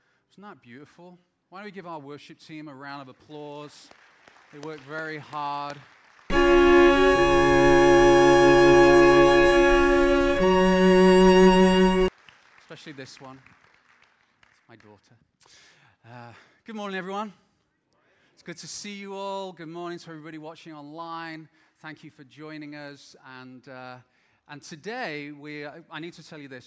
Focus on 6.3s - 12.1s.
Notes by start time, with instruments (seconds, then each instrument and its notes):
6.30 cello C#4, viola F4, violin C#5 G#5
6.94 viola F#4
7.15 cello C#3, viola F4
9.50 cello C#4
10.38 cello F#3, viola F#4, violin A#5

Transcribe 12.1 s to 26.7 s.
especially this one. It's my daughter. Uh, good morning, everyone. It's good to see you all. Good morning to everybody watching online. Thank you for joining us. And, uh, and today, we, I need to tell you this.